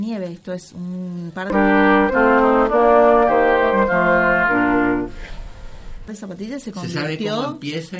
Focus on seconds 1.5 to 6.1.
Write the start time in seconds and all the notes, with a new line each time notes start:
1.50 G3 D4 G4 A#4
2.08 A3 C4 F4 C5
2.41 D#4
2.68 A#3 D4 D5
3.26 D#3 G4 C5
3.59 A3
3.71 G3
3.87 F3 A3 F4
4.47 A#2 D4 A#4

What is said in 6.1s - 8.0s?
de zapatillas, se convirtió... Se sabe cómo empieza